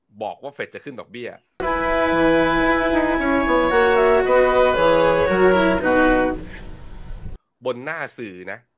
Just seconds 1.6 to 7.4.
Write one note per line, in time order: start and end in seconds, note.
1.60 2.11 E4
1.60 3.69 E4
1.60 3.17 B4
1.60 3.70 G#5
2.11 2.63 E3
2.66 2.92 E4
2.92 3.18 D#4
3.18 3.44 C#4
3.18 4.24 C#5
3.46 3.70 B3
3.69 4.22 A#3
3.69 4.74 F#4
3.69 3.95 F#5
3.95 4.21 E5
4.24 4.77 B3
4.24 5.28 B4
4.24 4.75 D#5
4.75 5.29 E3
4.75 5.26 G#4
4.75 5.79 C#5
5.26 5.81 F#3
5.26 5.52 F#4
5.26 5.81 A#4
5.52 5.78 E4
5.80 6.33 B2
5.80 6.33 D#4
5.80 6.36 F#4
5.80 6.32 B4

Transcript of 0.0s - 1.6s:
บอกว่าเฟดจะขึ้นดอกเบี้ย